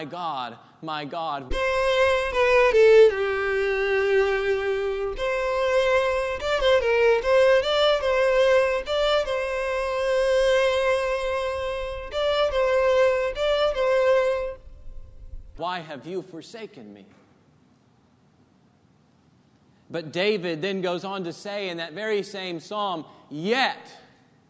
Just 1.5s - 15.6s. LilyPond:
\new Staff \with { instrumentName = "violin" } { \time 4/4 \tempo 4 = 147 c''2 b'4 a'4 | g'1~ | g'4 c''2. | d''8 c''8 ais'4 c''4 d''4 |
c''2 d''4 c''4~ | c''1~ | c''2 d''4 c''4~ | c''4 d''4 c''2 | }